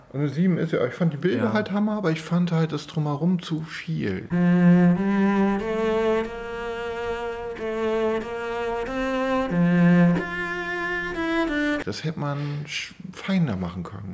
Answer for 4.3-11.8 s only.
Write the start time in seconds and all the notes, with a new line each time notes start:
4.30 F3
4.96 G3
5.60 A3
6.25 A#3
7.58 A3
8.21 A#3
8.86 C4
9.50 F3
10.19 F4
11.15 E4
11.47 D4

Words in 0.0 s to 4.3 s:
Und eine 7 ist ja, ich fand die Bilder Ja. halt Hammer, aber ich fand halt das Drumherum zu viel.